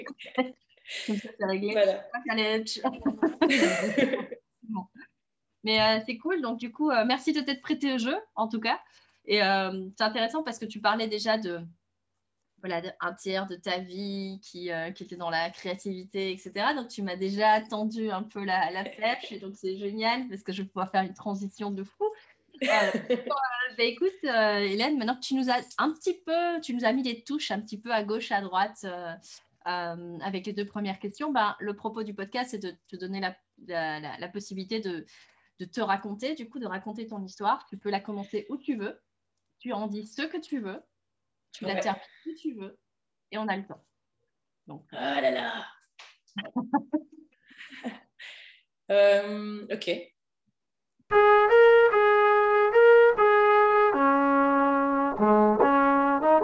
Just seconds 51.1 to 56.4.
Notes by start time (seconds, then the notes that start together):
51.11 G#4
51.49 A#4
51.91 G#4
52.72 A#4
53.17 G#4
53.93 C#4
55.18 G#3
55.61 C#4
56.21 D#4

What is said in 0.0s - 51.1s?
Comme ça, c'est réglé. Voilà. Mais c'est cool. Donc du coup, merci de t'être prêté au jeu, en tout cas. Et c'est intéressant parce que tu parlais déjà de voilà, un tiers de ta vie qui, euh, qui, était dans la créativité, etc. Donc, tu m'as déjà tendu un peu la, la flèche, et donc c'est génial parce que je vais pouvoir faire une transition de fou. Euh, euh bah, écoute, euh, Hélène, maintenant que tu nous as un petit peu, tu nous as mis des touches un petit peu à gauche, à droite avec les deux premières questions, bah, le propos du podcast, c'est de te donner la, la, la possibilité de, de te raconter, du coup, de raconter ton histoire. Tu peux la commencer où tu veux. Tu en dis ce que tu veux tu la termines où tu veux et on a le temps. Donc. Oh là là euh, Ok.